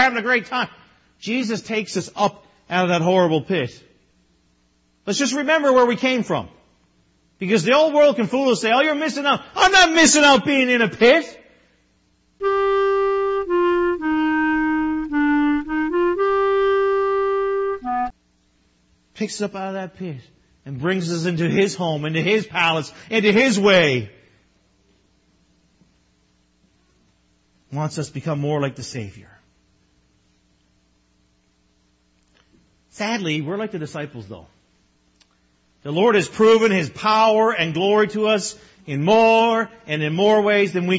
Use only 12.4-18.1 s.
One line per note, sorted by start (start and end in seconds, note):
12.40 13.46 G4
13.46 13.97 F4
13.97 15.07 D#4
15.09 15.63 D4
15.65 15.90 D#4
15.90 16.15 F4
16.15 17.79 G4
17.81 18.09 B3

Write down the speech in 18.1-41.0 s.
Picks us up out of that pit and brings us into His home, into His palace, into His way. Wants us to become more like the Savior. Sadly, we're like the disciples though. The Lord has proven His power and glory to us in more and in more ways than we